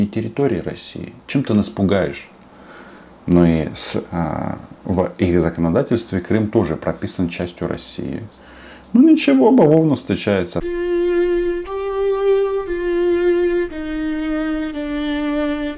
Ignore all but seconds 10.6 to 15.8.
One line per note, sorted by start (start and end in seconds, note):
10.61 11.65 F4
11.66 12.66 G4
12.66 13.70 F4
13.70 14.73 D#4
14.73 15.77 D4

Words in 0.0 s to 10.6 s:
не территория России? Чем ты нас пугаешь? Но и с, а, в их законодательстве Крым тоже прописан частью России. Ну ничего, бавовна встречается